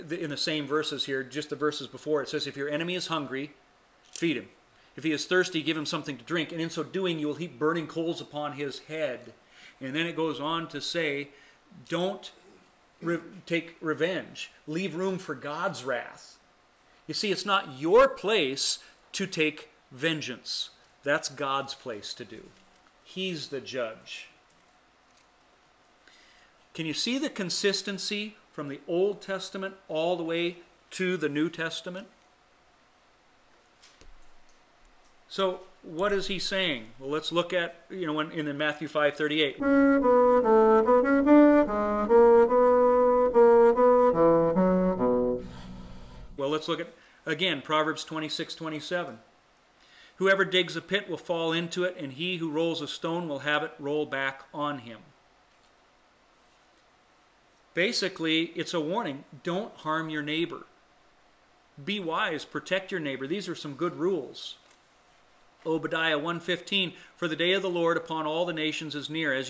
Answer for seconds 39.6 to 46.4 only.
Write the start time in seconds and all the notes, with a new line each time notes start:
39.60 C#4
40.01 B3
40.42 A3
40.84 B3
41.02 C#4
41.25 D4
41.66 G#3
42.08 A#3
42.47 B3
43.33 A#3
43.74 B3
44.12 E3
44.54 F#3
44.96 B2